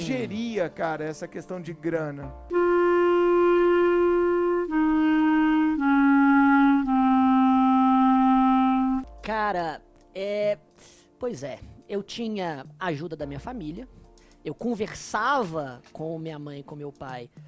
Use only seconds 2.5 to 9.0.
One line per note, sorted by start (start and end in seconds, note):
2.50 4.67 F4
4.67 5.76 D#4
5.76 6.83 C#4
6.83 9.01 C4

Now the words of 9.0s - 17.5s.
Cara, é. Pois é, eu tinha a ajuda da minha família. Eu conversava com minha mãe e com meu pai